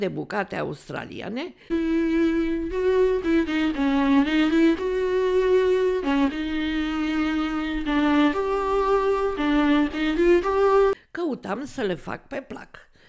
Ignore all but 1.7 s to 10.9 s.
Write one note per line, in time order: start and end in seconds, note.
1.70 2.70 E4
2.70 3.22 F#4
3.23 3.46 E4
3.46 3.72 D#4
3.75 4.25 C#4
4.25 4.50 D#4
4.50 4.75 E4
4.78 6.03 F#4
6.03 6.28 C#4
6.31 7.84 D#4
7.85 8.33 D4
8.33 9.35 G4
9.37 9.88 D4
9.93 10.16 D#4
10.16 10.42 F4
10.42 10.93 G4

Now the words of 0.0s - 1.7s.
de bucate australiane,